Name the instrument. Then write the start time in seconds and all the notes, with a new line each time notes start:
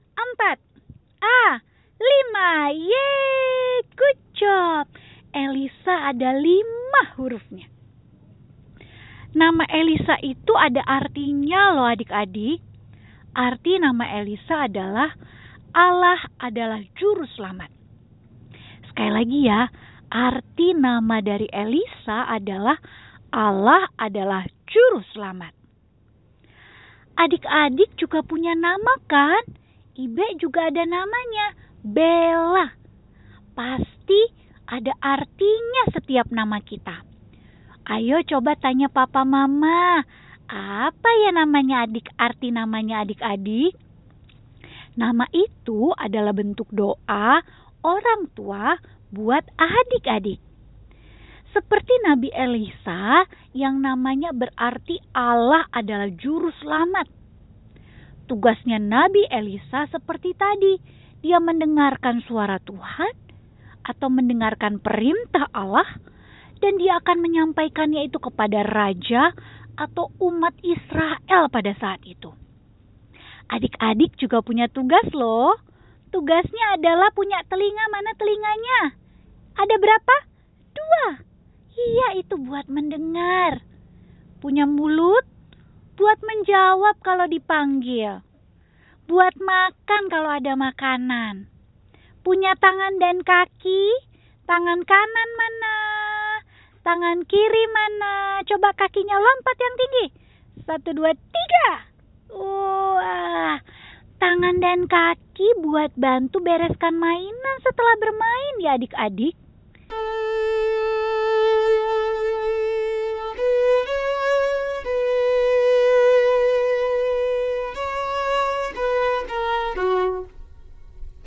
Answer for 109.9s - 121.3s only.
violin
109.90 A4
113.37 B4
113.86 C#5
114.84 B4
117.75 C#5
118.75 B4
119.28 A#4
119.75 F#4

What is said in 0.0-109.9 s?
empat. A, lima. Yeay, good job. Elisa ada lima hurufnya. Nama Elisa itu ada artinya loh adik-adik. Arti nama Elisa adalah Allah adalah juru selamat. Sekali lagi ya, arti nama dari Elisa adalah Allah adalah juru selamat. Adik-adik juga punya nama kan? Ibe juga ada namanya, Bella. Pasti ada artinya setiap nama kita. Ayo coba tanya papa mama, apa ya namanya adik arti namanya adik-adik? Nama itu adalah bentuk doa orang tua buat adik-adik. Seperti Nabi Elisa yang namanya berarti Allah adalah juru selamat. Tugasnya Nabi Elisa seperti tadi, dia mendengarkan suara Tuhan atau mendengarkan perintah Allah dan dia akan menyampaikannya itu kepada raja atau umat Israel pada saat itu. Adik-adik juga punya tugas loh Tugasnya adalah punya telinga, mana telinganya? Ada berapa? Dua. Iya, itu buat mendengar. Punya mulut buat menjawab kalau dipanggil. Buat makan kalau ada makanan. Punya tangan dan kaki. Tangan kanan mana? Tangan kiri mana? Coba kakinya lompat yang tinggi. Satu, dua, tiga. Wah, tangan dan kaki buat bantu bereskan mainan setelah bermain ya adik-adik.